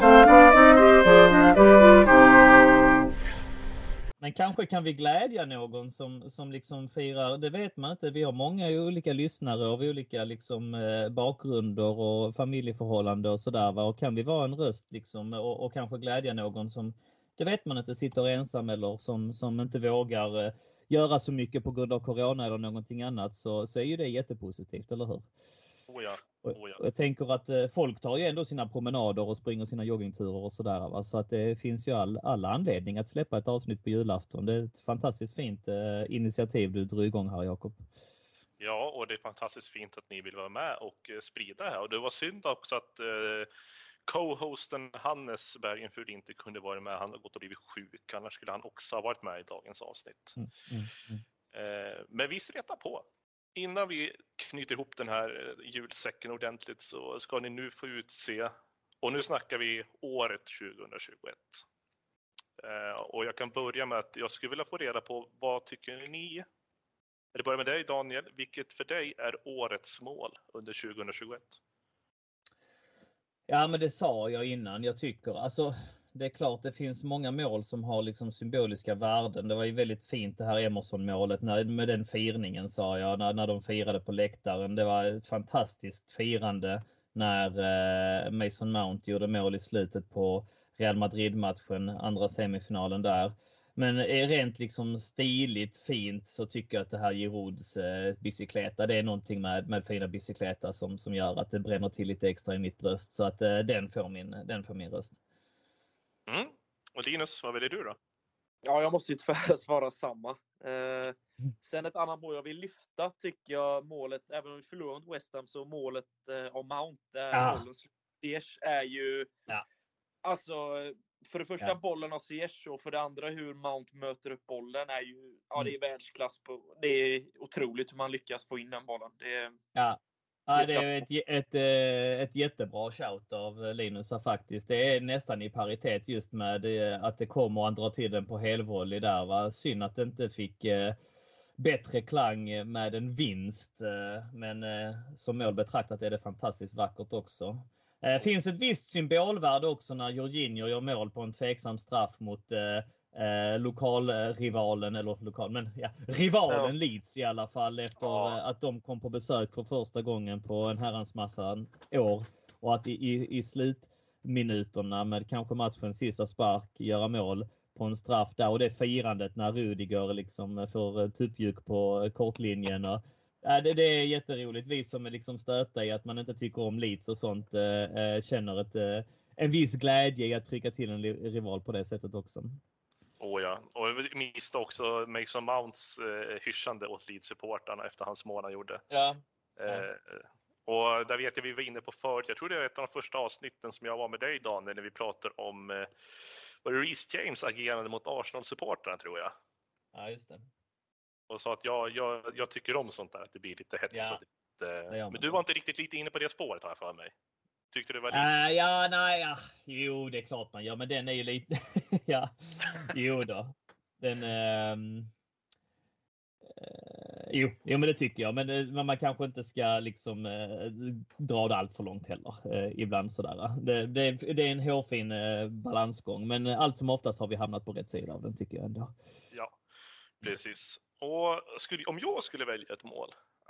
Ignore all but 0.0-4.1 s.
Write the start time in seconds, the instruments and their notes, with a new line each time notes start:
0.00 bassoon A3, clarinet C4, oboe C5, flute F5
0.24 bassoon B3, clarinet D4, oboe D5
0.50 bassoon C4, clarinet D#4, flute D#5
0.75 clarinet G4, oboe C5
1.03 bassoon F3, clarinet G#4, flute D5
1.29 clarinet D4, flute D#5
1.41 flute F5
1.54 bassoon G3, clarinet G4, oboe B4, flute D5
1.79 clarinet F4
2.05 bassoon C3, clarinet D#4, oboe G4, flute C5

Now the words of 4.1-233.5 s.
Men kanske kan vi glädja någon som, som liksom firar, det vet man inte. Vi har många olika lyssnare av olika liksom, eh, bakgrunder och familjeförhållanden och sådär. Och kan vi vara en röst liksom, och, och kanske glädja någon som, det vet man inte, sitter ensam eller som, som inte vågar eh, göra så mycket på grund av corona eller någonting annat så, så är ju det jättepositivt, eller hur? Oh ja. Oh ja. Jag tänker att eh, folk tar ju ändå sina promenader och springer sina joggingturer och sådär. Va? Så att det finns ju all, all anledning att släppa ett avsnitt på julafton. Det är ett fantastiskt fint eh, initiativ du drog igång här Jakob. Ja, och det är fantastiskt fint att ni vill vara med och eh, sprida det här. Och det var synd också att eh, co-hosten Hannes Bergenfurt inte kunde vara med. Han har gått och blivit sjuk. Annars skulle han också ha varit med i dagens avsnitt. Mm, mm, mm. Eh, men vi stretar på innan vi knyter ihop den här eh, julsäcken ordentligt så ska ni nu få utse, och nu snackar vi året 2021. Eh, och jag kan börja med att jag skulle vilja få reda på vad tycker ni? Det börjar med dig Daniel, vilket för dig är årets mål under 2021? Ja men det sa jag innan, jag tycker alltså det är klart det finns många mål som har liksom symboliska värden. Det var ju väldigt fint det här Emerson-målet med den firningen sa jag, när, när de firade på läktaren. Det var ett fantastiskt firande när eh, Mason Mount gjorde mål i slutet på Real Madrid-matchen, andra semifinalen där. Men rent liksom stiligt fint så tycker jag att det här Girouds eh, bicykleta, det är någonting med, med fina bicykleta som, som gör att det bränner till lite extra i mitt bröst. Så att eh, den, får min, den får min röst. Mm. Och Linus, vad väljer du då? Ja, jag måste ju tyvärr svara samma. Eh, sen ett annat mål jag vill lyfta tycker jag målet, även om vi förlorar mot West Ham, så målet eh, om Mount, eh. Ziyech, är ju... Ja. Alltså, för det första ja. bollen av Ziyech och för det andra hur Mount möter upp bollen är ju, ja det är mm. världsklass. På, det är otroligt hur man lyckas få in den bollen. Det, ja. Ja, det är ett, ett, eh, ett jättebra shout av Linus faktiskt. Det är nästan i paritet just med eh, att det kommer och han drar till den på helvolley där. Va? Synd att det inte fick eh, bättre klang med en vinst. Men som mål betraktat är det fantastiskt vackert också. Finns ett visst symbolvärde också när Jorginho gör mål på en tveksam straff mot eh, lokalrivalen, eller lokal, men ja, rivalen ja. Leeds i alla fall efter ja. att de kom på besök för första gången på en herrans massa år. Och att i, i, i slutminuterna med kanske matchens sista spark göra mål på en straff där och det firandet när Rudiger liksom får tuppjuk på kortlinjen. Och, Ja, det, det, är jätteroligt. Vi som är liksom stöta i att man inte tycker om Leeds och sånt eh, känner ett, eh, en viss glädje i att trycka till en rival på det sättet också. Oh ja, och jag missade också Mason Mounts eh, hyschande åt Leeds-supportrarna efter hans mål han gjorde. Ja. Eh, och där vet jag vi var inne på förut, jag tror det var ett av de första avsnitten som jag var med dig Daniel, när vi pratade om eh, var det Reece James agerande mot Arsenal-supportrarna tror jag. Ja, just det. Och sa att jag, jag, jag tycker om sånt där, att det blir lite hets. Ja. Lite, men du var inte riktigt lite inne på det spåret har jag för mig. Tyckte du var lite... Uh, ja, nej, ja. Jo, det är klart man gör, men den är ju lite... ja, jo då. Den... Um... Uh, jo, jo, men det tycker jag. Men, eh, men man kanske inte ska liksom uh, dra det allt för långt heller. Uh, ibland sådär. Det, det, det är en hårfin balansgång, men allt som oftast har vi hamnat på rätt sida av den tycker jag ändå. Ja, precis. Och skulle, om jag skulle välja ett mål,